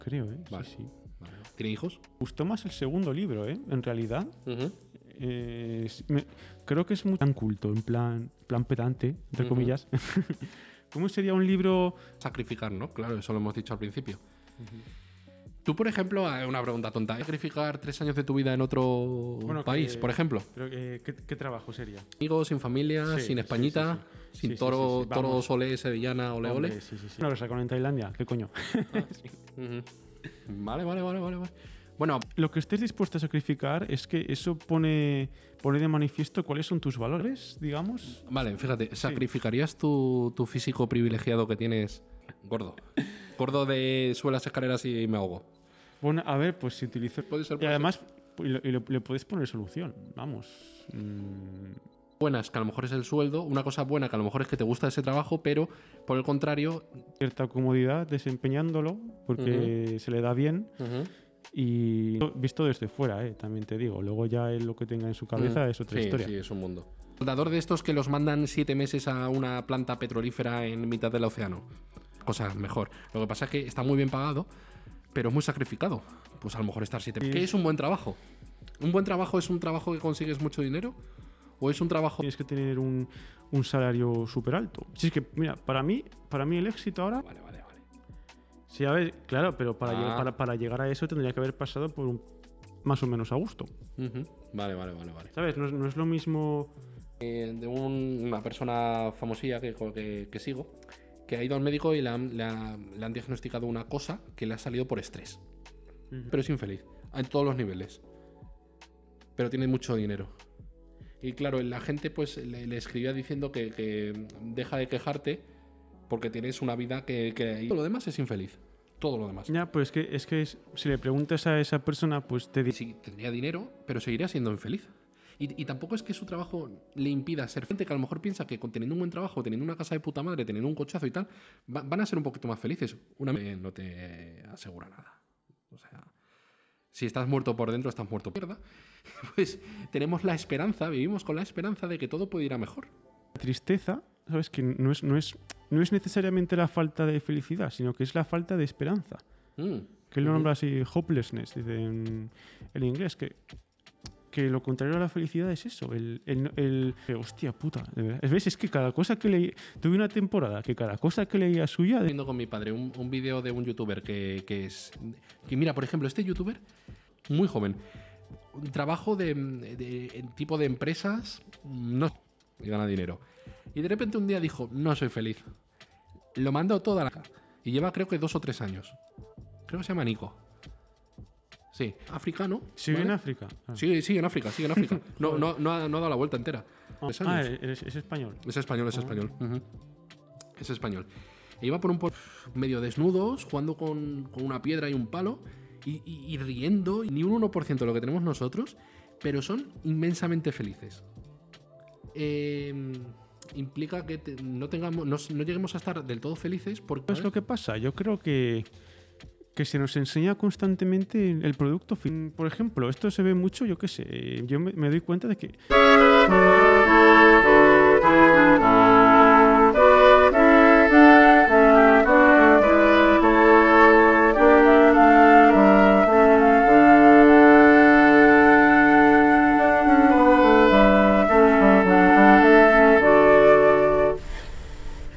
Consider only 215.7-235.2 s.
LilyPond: <<
  \new Staff \with { instrumentName = "flute" } { \time 4/4 \tempo 4 = 104 e''4 d''4 cis''4 b'4~ | b'4 a'2 d''4 | e''4 fis''4 e''4 d''4~ | d''4 cis''2 d''8 e''8 |
f''4 e''4. f''4. | fis''1~ | fis''2 e''2 | fis''4 e''4 d''2 | }
  \new Staff \with { instrumentName = "oboe" } { \time 4/4 cis''8 b'8 a'2. | gis'4 e'2 b'4 | a'2~ a'8 g'8 fis'4 | b'4 a'2 g'4 |
a'4 ais'4 a'2~ | a'1~ | a'4 b'2 a'4~ | a'1 | }
  \new Staff \with { instrumentName = "clarinet" } { \time 4/4 gis'4 fis'4 e'4 fis'4 | e'8 d'8 cis'2 fis'4 | e'4 d'4 cis'4 d'4 | e'2. d'4~ |
d'2 cis'4 d'4~ | d'1~ | d'2. cis'4 | d'4. cis'8 fis'2 | }
  \new Staff \with { instrumentName = "bassoon" } { \time 4/4 cis'4 fis8 gis8 a4 d4 | e4 a,4 a4 b4 | cis'4 d'4 a4 b8 a8 | gis4 a2 ais4 |
a4 g4 a4 d4~ | d1 | d'8 cis'8 b8 a8 g4 a8 g8 | fis8 g8 a4 d2 | }
>>